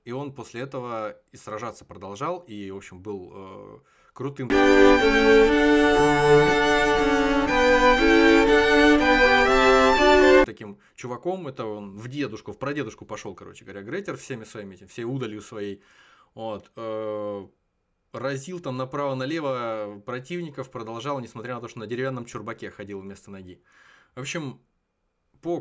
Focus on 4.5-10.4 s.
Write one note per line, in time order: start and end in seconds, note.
4.50 5.00 B3
4.50 5.00 D4
4.50 5.00 G4
4.50 5.51 G5
5.00 5.49 A3
5.00 5.46 C#4
5.00 7.48 A4
5.46 5.95 D4
5.46 7.99 D4
5.46 7.46 F#5
5.97 6.47 D3
6.48 6.98 D4
6.99 7.48 C#4
7.46 7.98 B3
7.46 7.97 B4
7.46 8.46 G5
7.98 8.47 C#4
7.98 8.46 E4
7.98 8.99 A4
8.46 9.20 D4
8.46 8.99 D4
8.46 8.97 F#5
8.99 9.47 B3
8.99 9.43 B4
8.99 9.48 G5
9.23 9.96 G4
9.43 9.96 C4
9.43 9.93 E5
9.43 10.44 A5
9.96 10.44 D4
9.96 10.44 F#4
9.96 10.21 D5
10.21 10.44 C5